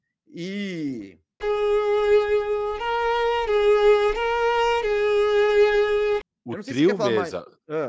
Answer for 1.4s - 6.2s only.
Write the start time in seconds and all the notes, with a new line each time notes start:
1.41 G#4
2.79 A#4
3.47 G#4
4.15 A#4
4.82 G#4